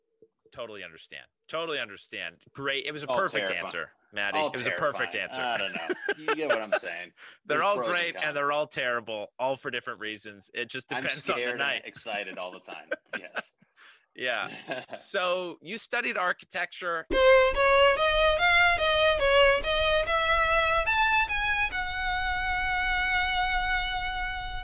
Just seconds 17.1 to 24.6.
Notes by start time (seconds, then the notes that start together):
17.12 C5
17.55 C#5
17.96 D#5
18.38 F5
18.78 D#5
19.19 C#5
19.63 D#5
20.06 E5
20.86 A5
21.28 G#5
21.71 F#5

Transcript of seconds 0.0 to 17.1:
Totally understand. Totally understand. Great. It was a all perfect terrifying. answer, Maddie. All it was terrifying. a perfect answer. I don't know. You get what I'm saying. they're There's all great and, and, they're all terrible, all for different reasons. It just depends on the night. excited all the time. Yes. yeah. so you studied architecture.